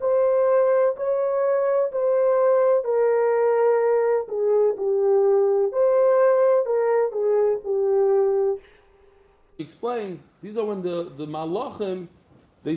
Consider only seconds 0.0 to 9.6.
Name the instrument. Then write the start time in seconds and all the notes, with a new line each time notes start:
horn
0.00 C5
0.96 C#5
1.91 C5
2.84 A#4
4.28 G#4
4.77 G4
5.72 C5
6.65 A#4
7.11 G#4
7.64 G4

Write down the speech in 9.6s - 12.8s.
explains, these are when the, the malachim, they